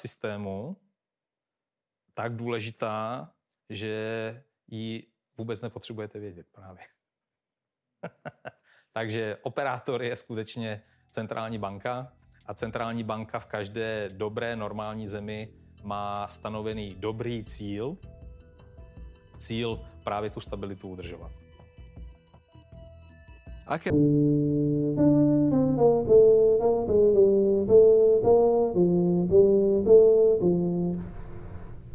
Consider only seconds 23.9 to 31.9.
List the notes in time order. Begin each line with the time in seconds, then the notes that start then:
23.90 D3
24.97 D4
25.51 C4
25.77 A#3
26.07 A3
26.59 A#3
26.87 G#3
27.13 G3
27.68 A3
28.23 A#3
28.74 F3
29.30 G3
29.85 A3
30.41 F3